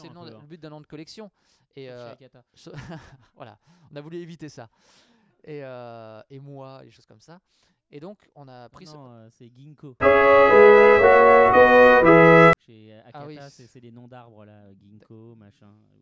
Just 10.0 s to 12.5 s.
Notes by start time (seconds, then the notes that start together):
10.01 C#4 G#4 C#5 E5
10.49 G#3 B4
10.98 A#3 F#4 C#5
11.52 B3 B4 D#5
12.01 E3 G#4 E5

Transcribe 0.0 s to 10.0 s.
c'est le, peu, le hein. but d'un nom de collection. Et, euh, Akata. Voilà, on a voulu éviter ça. Et, euh, et moi, des choses comme ça. Et donc, on a pris Non, ce- c'est Ginkgo.